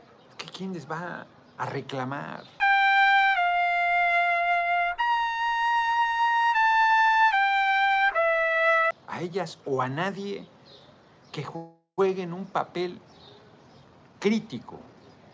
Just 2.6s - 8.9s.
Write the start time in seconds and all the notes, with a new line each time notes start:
2.60 G5
3.35 F5
4.98 A#5
6.54 A5
7.32 G5
8.14 E5